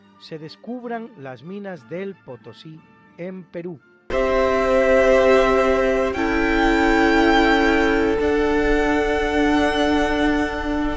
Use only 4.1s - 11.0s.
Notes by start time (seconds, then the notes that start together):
4.10 C4 G4 C5 E5
6.13 C#4 E4 A4 G5
8.18 D4 F#5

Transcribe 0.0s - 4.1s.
se descubran las minas del Potosí en Perú.